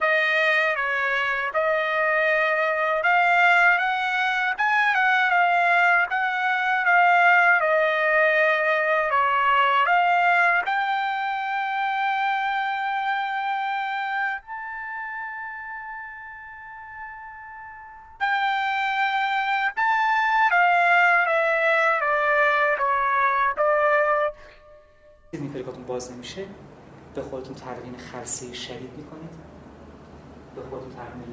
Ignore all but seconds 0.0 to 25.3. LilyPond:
\new Staff \with { instrumentName = "trumpet" } { \time 4/4 \tempo 4 = 79 dis''4 cis''4 dis''2 | f''4 fis''4 gis''8 fis''8 f''4 | fis''4 f''4 dis''2 | cis''4 f''4 g''2~ |
g''2. a''4~ | a''1 | g''2 a''4 f''4 | e''4 d''4 cis''4 d''4 | }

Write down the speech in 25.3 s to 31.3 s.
این پلکاتون باز نمیشه به خودتون تلقین خلسه شدید می‌کنید. به خودتون تلقین